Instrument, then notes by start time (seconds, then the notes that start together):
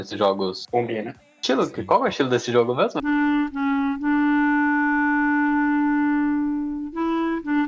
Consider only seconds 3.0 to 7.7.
clarinet
3.00 D4
3.51 C#4
3.98 D4
6.92 E4
7.42 D4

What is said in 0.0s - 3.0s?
Esses jogos. Combina. Estilo, Sim. qual é o estilo desse jogo mesmo?